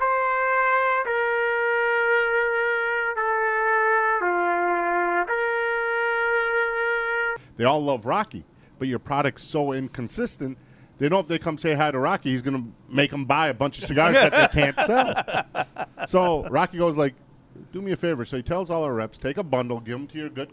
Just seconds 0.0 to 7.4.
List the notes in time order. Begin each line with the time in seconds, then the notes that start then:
0.00 C5
1.05 A#4
3.16 A4
4.21 F4
5.28 A#4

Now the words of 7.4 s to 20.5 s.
they all love Rocky, but your product's so inconsistent. They know if they come say hi to Rocky, he's going to make them buy a bunch of cigars that they can't sell. So Rocky goes like, do me a favor. So he tells all our reps, take a bundle, give them to your good